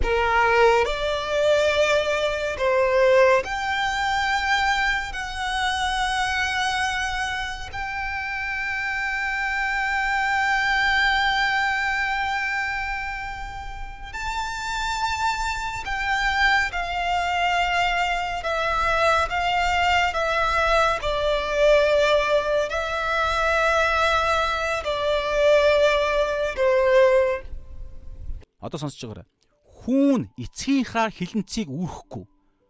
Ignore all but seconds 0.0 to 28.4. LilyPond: \new Staff \with { instrumentName = "violin" } { \time 4/4 \tempo 4 = 70 ais'4 d''2 c''4 | g''2 fis''2~ | fis''4 g''2.~ | g''1~ |
g''8 a''2 g''4 f''8~ | f''4. e''4 f''4 e''8~ | e''8 d''2 e''4.~ | e''4 d''2 c''4 | }